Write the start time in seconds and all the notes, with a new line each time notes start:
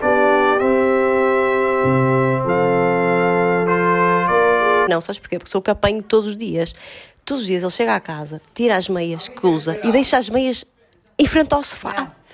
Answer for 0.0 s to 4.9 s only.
0.00 B3 D4 G4 D5
0.59 C4 E5
1.83 C3
2.43 F3 A4 F5
3.66 F4 C5
4.27 A#3 A#4 D5
4.60 G#4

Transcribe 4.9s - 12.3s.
não, sabes porquê? Porque sou o que apanho todos os dias. Todos os dias ele chega à casa, tira as meias que usa e deixa as meias em frente ao sofá.